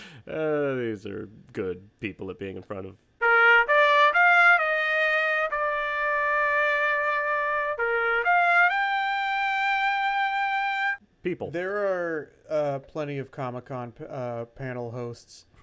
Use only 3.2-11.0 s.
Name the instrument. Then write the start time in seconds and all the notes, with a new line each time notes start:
trumpet
3.21 A#4
3.67 D5
4.13 F5
4.58 D#5
5.50 D5
7.77 A#4
8.24 F5
8.69 G5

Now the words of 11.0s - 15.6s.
people. there are uh, plenty of Comic-Con uh, panel hosts